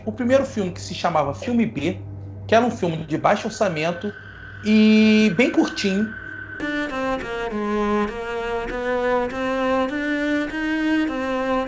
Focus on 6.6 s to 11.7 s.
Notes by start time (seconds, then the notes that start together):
6.60 D4
6.89 C4
7.21 A#3
7.50 G#3
8.08 A#3
8.69 B3
9.31 C4
9.89 D4
10.50 D#4
11.08 C4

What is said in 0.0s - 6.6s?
O primeiro filme que se chamava Filme B, que era um filme de baixo orçamento e bem curtinho.